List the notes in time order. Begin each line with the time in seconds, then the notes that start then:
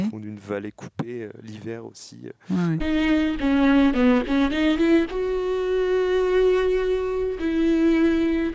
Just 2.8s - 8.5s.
2.80 D#4
3.39 C#4
3.94 B3
4.27 C#4
4.51 D#4
4.77 E4
5.10 F#4
7.39 E4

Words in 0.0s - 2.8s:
au fond d'une vallée coupée, euh, l'hiver aussi, euh, Ouais.